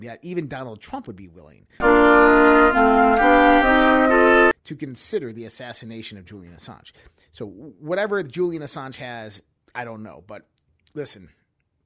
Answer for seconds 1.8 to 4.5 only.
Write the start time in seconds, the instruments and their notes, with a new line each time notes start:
1.80 bassoon A#3, clarinet D4, oboe F4, flute D5
2.26 flute D#5
2.71 bassoon A3, clarinet C4, flute F5
3.17 bassoon B3, clarinet D4, oboe G4
3.60 bassoon C4, clarinet D#4, flute D#5
4.08 clarinet F4, oboe A4